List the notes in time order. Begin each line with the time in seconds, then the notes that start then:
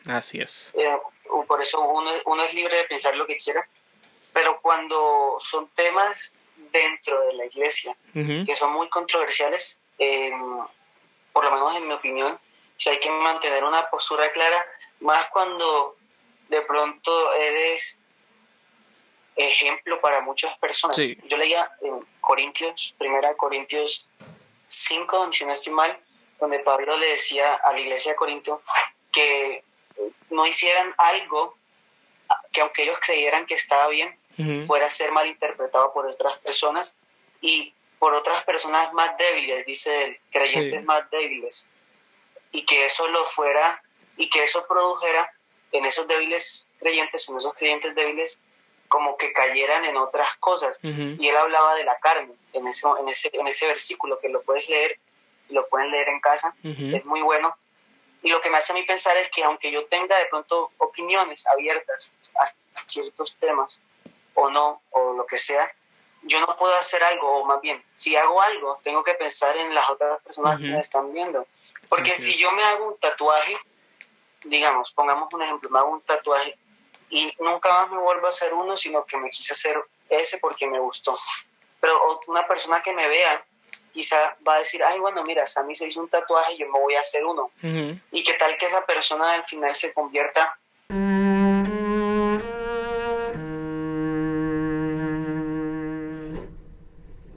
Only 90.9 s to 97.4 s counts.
90.90 G3
91.66 G#3
92.40 A#3
93.34 D#3